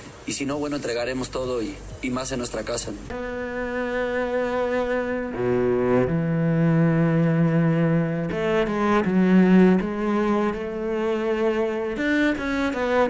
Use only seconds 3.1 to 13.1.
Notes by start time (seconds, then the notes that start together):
3.10 B3
5.35 B2
6.07 E3
8.31 A3
8.67 G#3
9.04 F#3
9.81 G#3
10.53 A3
11.97 D4
12.38 C#4
12.73 B3